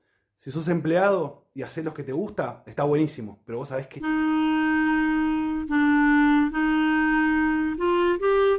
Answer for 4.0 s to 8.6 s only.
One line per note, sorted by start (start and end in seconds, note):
4.00 5.67 D#4
5.67 6.50 D4
6.51 7.76 D#4
7.77 8.19 F4
8.19 8.59 G4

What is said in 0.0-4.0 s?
Si sos empleado y haces lo que te gusta, está buenísimo, pero vos sabés que